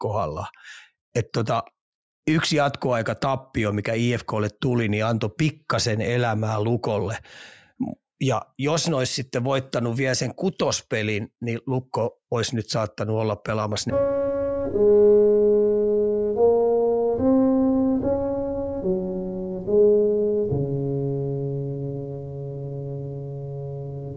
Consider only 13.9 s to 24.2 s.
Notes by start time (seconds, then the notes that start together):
13.90 C#4
14.73 G#3
16.35 A#3
17.18 C4
18.01 C#4
18.82 F#3
19.66 G#3
20.50 C#3